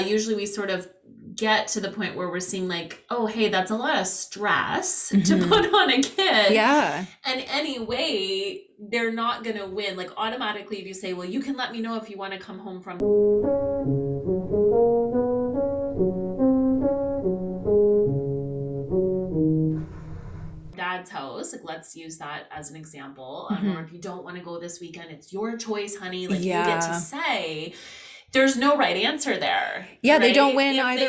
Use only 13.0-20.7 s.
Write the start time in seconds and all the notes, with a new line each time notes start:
13.00 G#3
13.43 C#4
13.84 C#3
14.25 F#3
14.51 G#3
14.71 A#3
15.12 B3
15.53 C#4
15.97 F#3
16.38 C4
16.80 C#4
17.22 F#3
17.65 G#3
18.05 C#3
18.90 F#3
19.31 D#3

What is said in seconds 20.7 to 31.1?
dad's house like let's use that as an example. Um, or if you don't want to go this weekend it's your choice honey. Like you get to say there's no right answer there Yeah, they don't win If either